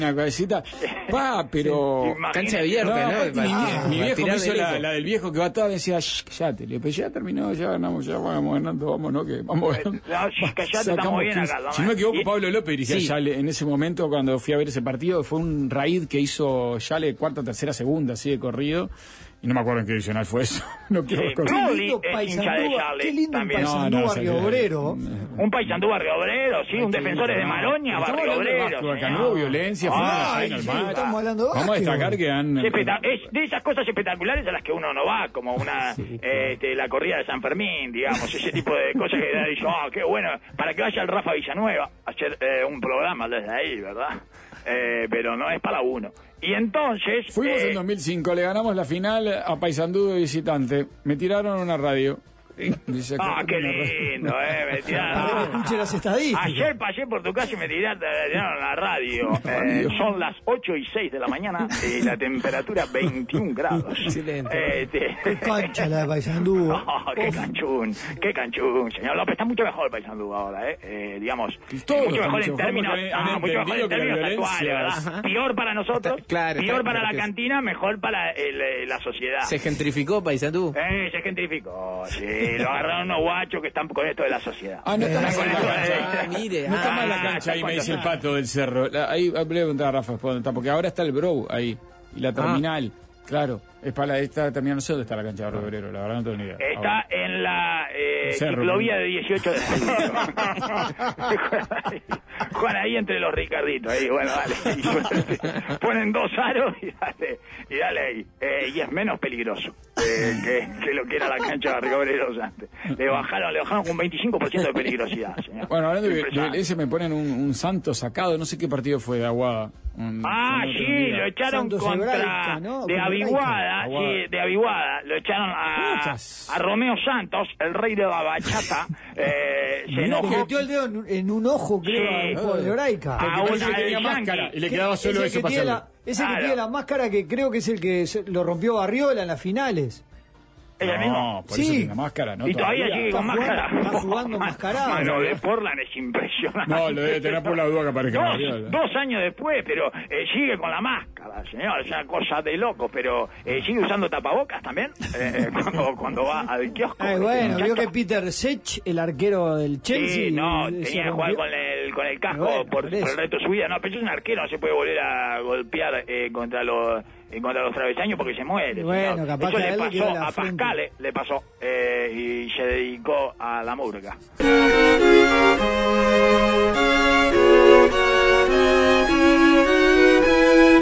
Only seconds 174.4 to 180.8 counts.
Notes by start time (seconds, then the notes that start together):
174.40 A#3 C#4 A#4 F#5
174.71 C4 D#4
174.97 C#4 F4 G#4 F5
175.28 G4 A#4
175.55 G#3 G#4 C5 D#5
176.74 C#4 C#5 F5
177.30 B3 F4 G#4 C#5
177.89 A#3 F#4 C#5 F#5
178.46 C4 D#5 G#5
179.08 C#4 E4 C#5
179.64 D#4 F#4 F#5
179.95 B4
180.21 E4 G#5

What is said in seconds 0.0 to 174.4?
una cabecita. Pa, pero. Imagínate. Cancha abierta, No, mi, Ah, viejo me hizo de la, del viejo que va atrás decía, "Shh, callate. Le dije, ya terminó, ya ganamos, ya vamos ganando, vamos, ¿no? Que vamos no, callate, estamos bien 15. acá. Si no me equivoco, Y- Pablo López dirigía Sí. Yale en ese momento cuando fui a ver ese partido. Fue un raid que hizo Yale cuarta, tercera, segunda, así de corrido. Y no me acuerdo en qué edicional fue eso. No quiero Sí, recordar. Qué lindo Charlie qué lindo también. Paysandú No, no, barrio obrero. Un paisandú barrio obrero, sí, un Qué defensores de Estamos barrio obrero. no hubo violencia, Ay, sí, estamos hablando de Vamos a destacar que han... Es de esas cosas espectaculares a las que uno no va, como una eh, este, la corrida de San Fermín, digamos, ese tipo de cosas que dice, oh, qué bueno, para que vaya el Rafa Villanueva a hacer eh, un programa desde ahí, ¿verdad? Eh, pero no es para uno. Y entonces... Fuimos eh, en 2005, le ganamos la final a Paysandú de visitante. Me tiraron una radio. Dice Ah, qué lindo, eh, me tiraron. las estadísticas. Ayer pasé por tu casa y me tiraron, la radio. Eh, son las 8 y 6 de la mañana y la temperatura 21 grados. Excelente. Eh, te- Qué cancha la de Paysandú. Oh, qué canchún, qué canchún, señor López. Está mucho mejor el Paysandú ahora, ¿eh? Eh, digamos, Todo mucho mejor en términos, ah, mucho mejor en términos actuales, es- ¿verdad? Peor para nosotros, Está- claro, peor está- para la cantina, mejor para el, eh, la sociedad. Se gentrificó Paysandú. Eh, se gentrificó, sí, lo agarraron unos guachos que están con esto de la sociedad. Ah, no está mal la cancha. Ah, mire, No está ah, mal la cancha, ahí me dice el ah. pato del cerro. La- Ahí le voy a preguntar a Rafa porque ahora está el Bro ahí. Y la terminal, claro. Es para la, esta terminal, no sé dónde está la cancha de Barrio Obrero, la verdad no tengo ni idea. Está en la eh, de 18 de julio. Juan ahí entre los Ricarditos, ahí, bueno, dale. Y ponen dos aros y dale, y dale ahí. Eh, y es menos peligroso eh, que, que lo que era la cancha de Barrio antes. Le bajaron, le bajaron con 25% de peligrosidad, señor. Bueno, hablando de, de ese me ponen un, un santo sacado, no sé qué partido fue de Aguada. Un- Ah, sí, día. lo echaron Santos contra Hebraica, ¿no? de Aviguada, sí, de Aviguada, lo echaron a, a Romeo Santos, el rey de la bachata, eh, se enojó. metió el dedo en, en un ojo, creo, Sí. Hebraica. Ah, Porque que tenía máscara y le Que- quedaba solo ese la- Ese que Claro. tiene la máscara que creo que es el que lo rompió Barriola en las finales. ¿Es el mismo? No, por Sí. eso tiene la máscara, ¿no? y todavía sigue Está con jugando- máscara. está jugando enmascarado. Mano de Portland es impresionante. No, lo debe tener por la duda que aparezca Dos, Barriola. dos años después, pero eh, sigue con la máscara, señor. Es una cosa de loco, pero eh, sigue usando tapabocas también eh, cuando, cuando va al kiosco. Ay, Este bueno, vio que Peter Sech, el arquero del Chelsea. Sí, no, tenía que jugar con el, con el casco Bueno, por, el resto de su vida. No, pero es un arquero, no se puede volver a golpear eh, contra los eh, contra los travesaños porque se muere. Bueno, capaz Eso que a le pasó a frente. Pascale, le pasó, eh, y se dedicó a la murga.